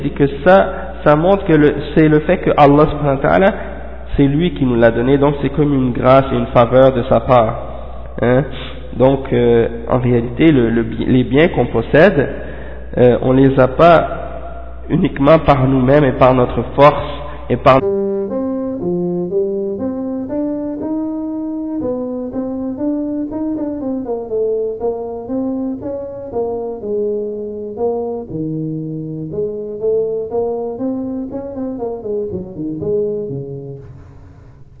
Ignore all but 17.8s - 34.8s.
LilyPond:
\new Staff \with { instrumentName = "tuba" } { \time 4/4 \tempo 4 = 120 g4 c'4 f4 g4 | c'4 d'4 dis'2 | b4 c'4 d'4 dis'8 d'8 | c'8 ais8 a4 ais4 c'4 |
cis'4 ais4 gis2 | ais4 dis2 gis4 | a4 ais4 c'4 cis'8 c'8 | ais8 gis8 fis8 dis8 gis4 cis4 | }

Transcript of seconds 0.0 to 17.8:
dit que ça ça montre que c'est le fait que Allah subhanahu c'est lui qui nous l'a donné donc c'est comme une grâce et une faveur de sa part. Hein. Donc euh, en réalité le, le, les biens qu'on possède euh, on les a pas uniquement par nous-mêmes et par notre force et par